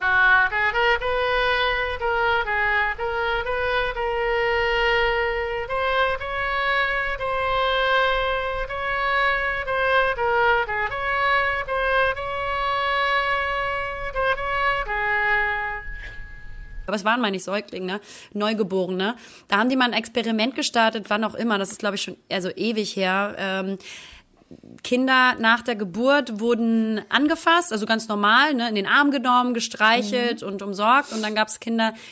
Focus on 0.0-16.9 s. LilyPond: \new Staff \with { instrumentName = "oboe" } { \time 4/4 \tempo 4 = 121 fis'4 gis'8 ais'8 b'2 | ais'4 gis'4 ais'4 b'4 | ais'2.~ ais'8 c''8~ | c''8 cis''2 c''4.~ |
c''4. cis''2 c''8~ | c''8 ais'4 gis'8 cis''4. c''8~ | c''8 cis''2.~ cis''8~ | cis''8 c''8 cis''4 gis'2 | }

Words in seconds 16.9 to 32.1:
Aber es waren meine ich Säuglinge, ne? Neugeborene. Da haben die mal ein Experiment gestartet, wann auch immer. Das ist, glaube ich, schon also ewig her. Ähm, Kinder nach der Geburt wurden angefasst, also ganz normal, ne, in den Arm genommen, gestreichelt mhm. und umsorgt. Und dann gab es Kinder,